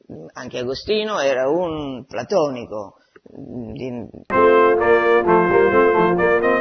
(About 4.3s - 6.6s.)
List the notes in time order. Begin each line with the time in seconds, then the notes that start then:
4.30 A3 C4 F4 C5
4.77 A#3 D5
5.25 F3 A3 C5
5.49 G3 A#3
5.71 A3 C4
5.92 F3 A3
6.17 A#3 D5
6.40 C4 D#5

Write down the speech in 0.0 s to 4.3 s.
anche Agostino era un platonico, di,